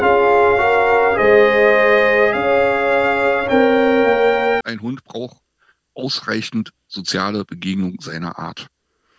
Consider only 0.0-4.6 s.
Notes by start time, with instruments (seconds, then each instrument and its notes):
0.00 tuba C#4, trombone F4, horn G#4, trumpet F5
0.57 trombone F#4, horn A#4
1.13 trombone G#4, horn C5, trumpet D#5
1.20 tuba G#3
2.32 tuba C#4, horn C#5, trumpet F5
3.48 tuba C4, trombone A#4, trumpet G5
4.04 tuba A#3